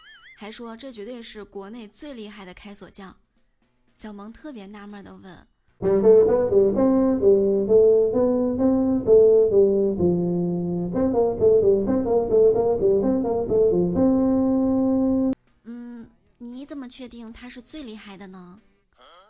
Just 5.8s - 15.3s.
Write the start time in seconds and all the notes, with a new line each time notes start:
5.82 G3
6.02 A3
6.27 B3
6.50 G3
6.75 C4
7.21 G3
7.67 A3
8.13 B3
8.58 C4
9.06 A3
9.50 G3
9.98 F3
10.94 C4
11.13 A#3
11.39 A3
11.61 G3
11.86 C4
12.05 A#3
12.29 A3
12.54 A#3
12.80 G3
13.02 C4
13.24 A#3
13.48 A3
13.71 F3
13.95 C4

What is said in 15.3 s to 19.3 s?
：“嗯，你怎么确定他是最厉害的呢？”